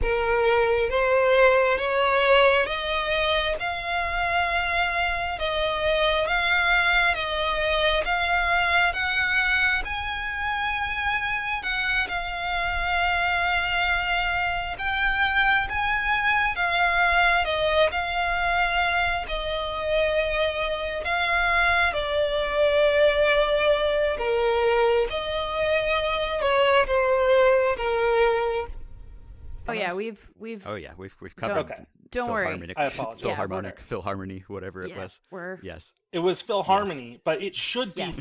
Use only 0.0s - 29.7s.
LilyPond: \new Staff \with { instrumentName = "violin" } { \time 4/4 \tempo 4 = 67 ais'4 c''4 cis''4 dis''4 | f''2 dis''4 f''4 | dis''4 f''4 fis''4 gis''4~ | gis''4 fis''8 f''2~ f''8~ |
f''8 g''4 gis''4 f''4 dis''8 | f''4. dis''2 f''8~ | f''8 d''2~ d''8 ais'4 | dis''4. cis''8 c''4 ais'4 | }